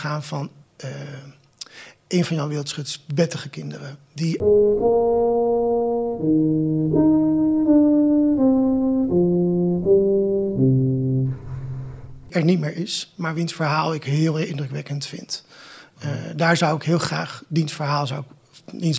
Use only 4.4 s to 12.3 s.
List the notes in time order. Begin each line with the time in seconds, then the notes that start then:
4.40 G#3
4.79 A#3
6.19 D#3
6.94 D#4
7.65 D4
8.37 C4
9.10 F3
9.84 G3
10.56 C3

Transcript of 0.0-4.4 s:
gaan van eh, een van Jan Wildschuts wettige kinderen. Die